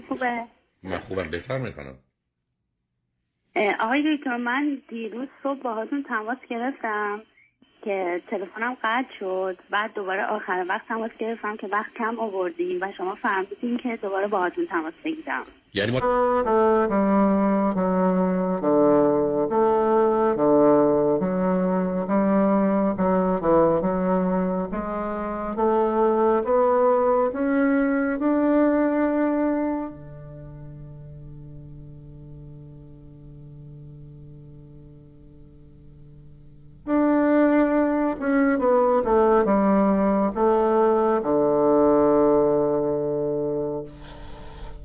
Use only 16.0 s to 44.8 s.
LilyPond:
\new Staff \with { instrumentName = "bassoon" } { \time 4/4 \tempo 4 = 69 b8 a8 g4 fis4 d4 | a4 d4 fis4 g4 | fis8 e8 fis4 gis4 a4 | b4 cis'4 d'2 |
d1~ | d1 | d'4. cis'8 b8 a8 g4 | a4 d2. | }